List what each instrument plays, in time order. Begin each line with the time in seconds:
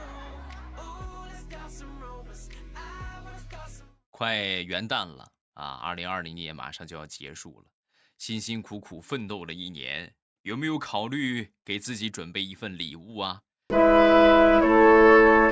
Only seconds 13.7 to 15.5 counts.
13.70 bassoon G#3, clarinet E4, oboe B4, flute E5
14.60 bassoon A3, oboe A4, flute C#5